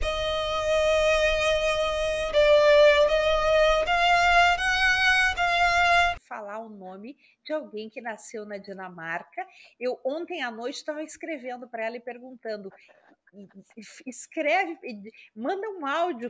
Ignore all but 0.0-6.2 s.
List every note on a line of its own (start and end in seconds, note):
0.01 2.32 D#5
2.33 3.08 D5
3.08 3.85 D#5
3.86 4.57 F5
4.57 5.34 F#5
5.37 6.14 F5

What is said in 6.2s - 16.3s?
falar o nome de alguém que nasceu na Dinamarca. Eu ontem à noite estava escrevendo para ela e perguntando: escreve, manda um áudio